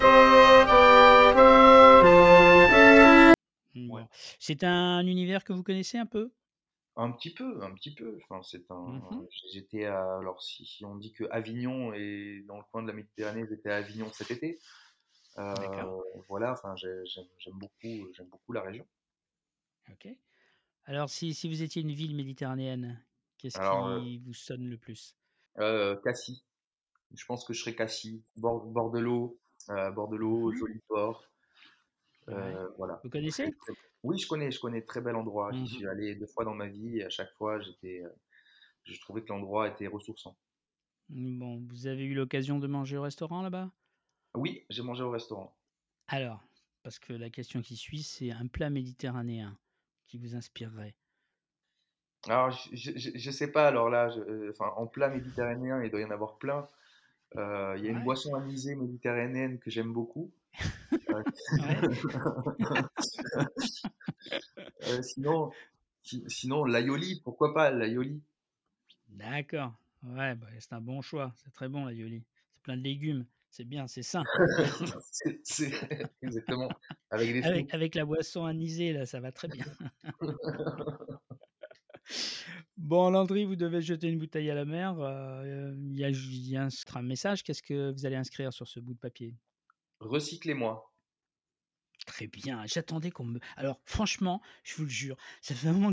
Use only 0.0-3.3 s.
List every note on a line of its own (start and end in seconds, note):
0.00 0.67 C4
0.00 2.01 G4
0.00 0.66 C5
0.00 0.66 D#5
0.66 1.34 B3
0.66 1.34 D5
0.66 1.34 G5
1.34 2.01 C4
1.34 2.69 C5
1.34 2.04 E5
2.01 2.68 F3
2.01 2.69 F4
2.01 3.34 A5
2.69 3.34 C#4
2.69 3.04 A4
2.69 3.34 E5
3.04 3.34 E4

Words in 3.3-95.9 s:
Ouais. bon. C'est un univers que vous connaissez un peu? Un petit peu, un petit peu. Enfin, c'est un mh. j'étais à alors si si on dit que Avignon est dans le coin de la Méditerranée, j'étais à Avignon cet été. D'accord, voilà, enfin j'ai j'aime beaucoup, j'aime beaucoup la région. OK. Alors si si vous étiez une ville méditerranéenne, qu'est-ce qui vous sonne le plus? heu, Cassis, je pense que je serais Cassis, bord bord de l'eau, heu, bord de Mmh l'eau, mh. joli port, Voilà. Vous connaissez? oui, je connais, je connais, très bel endroit. J'y Mmh suis mh. allé 2 fois dans ma vie et à chaque fois j'étais, heu, je trouvais que l'endroit était ressourçant. Mmh, bon, vous avez eu l'occasion de manger au restaurant là-bas? Oui, j'ai mangé au restaurant. Alors, parce que la question qui suit, c'est un plat méditerranéen qui vous inspirerait? Alors, je je je sais pas, alors là, je, heu, enfin, en plat méditerranéen, il doit y en avoir plein. Il y a une boisson anisée méditerranéenne que j'aime beaucoup. Heu, sinon si sinon l'aioli, pourquoi pas l'aioli? d'accord. Ouais, bah, c'est un bon choix, c'est très bon l'aioli. C'est plein de légumes, c'est bien, c'est sain. C'est c'est exactement, avec des Avec frites. avec la boisson anisée là, ça va très bien. Bon, Landry, vous devez jeter une bouteille à la mer, heu, il y a j il y a un un message, qu'est-ce que vous allez inscrire sur ce bout de papier? Recyclez-moi. Très bien, j'attendais qu'on me alors franchement, je vous le jure, ça fait un moment